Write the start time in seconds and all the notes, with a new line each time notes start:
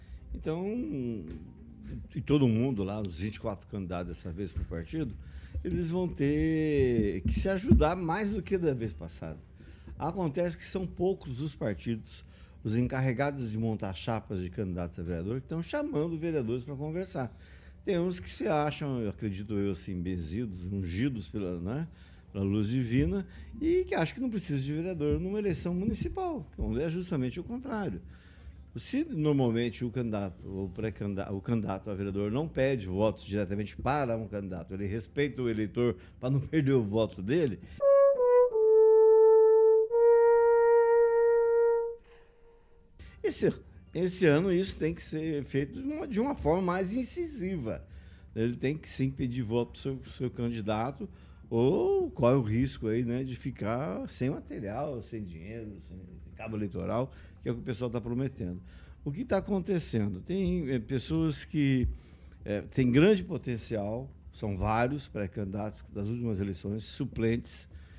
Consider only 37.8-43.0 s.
37.80 C#5
38.16 B4
38.51 A4
39.90 A#4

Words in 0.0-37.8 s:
Então, e todo mundo lá, os 24 candidatos dessa vez para o partido, eles vão ter que se ajudar mais do que da vez passada. Acontece que são poucos os partidos, os encarregados de montar chapas de candidatos a vereador, que estão chamando vereadores para conversar. Tem uns que se acham, eu acredito eu, assim, benzidos, ungidos pela, né, pela luz divina, e que acham que não precisa de vereador numa eleição municipal, onde é justamente o contrário. Se normalmente o candidato, o pré-candidato, o candidato a vereador não pede votos diretamente para um candidato, ele respeita o eleitor para não perder o voto dele,